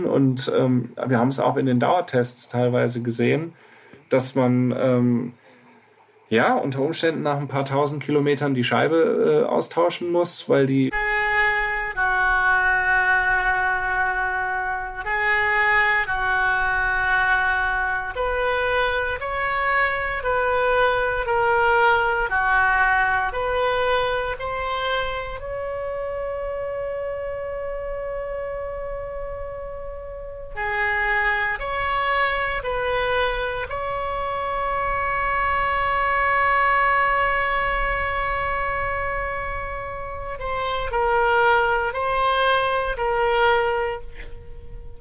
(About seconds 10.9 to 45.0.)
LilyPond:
\new Staff \with { instrumentName = "oboe" } { \time 4/4 \tempo 4 = 58 gis'4 fis'2. | gis'4 fis'2 b'4 | cis''4 b'4 ais'4 fis'4 | b'4 c''4 cis''2~ |
cis''2. gis'4 | cis''4 b'4 cis''2~ | cis''1~ | cis''8 c''8 ais'4 c''4 ais'4 | }